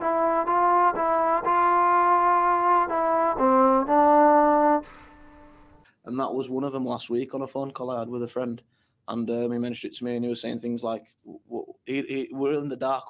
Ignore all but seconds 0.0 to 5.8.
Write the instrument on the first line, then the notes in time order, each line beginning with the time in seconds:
trombone
0.00 E4
0.46 F4
0.95 E4
1.44 F4
2.88 E4
3.38 C4
3.86 D4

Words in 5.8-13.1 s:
and that was one of them last week on a phone call I had with a friend. And um, he mentioned it to me, and he was saying things like, w- he, he, "We're in the dark.